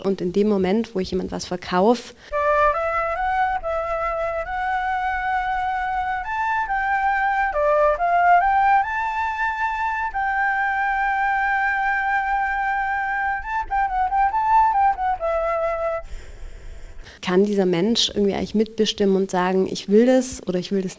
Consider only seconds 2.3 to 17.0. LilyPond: \new Staff \with { instrumentName = "flute" } { \time 4/4 \tempo 4 = 140 d''4 e''4 fis''4 e''4~ | e''4 fis''2.~ | fis''4~ fis''16 a''4 g''4.~ g''16~ | g''16 d''4 f''4 g''4 a''8.~ |
a''2~ a''16 g''4.~ g''16~ | g''1~ | g''2 a''8 g''8 fis''8 g''8 | a''4 g''8 fis''8 e''2 | }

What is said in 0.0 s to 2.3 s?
Und in dem Moment, wo ich jemand was verkaufe,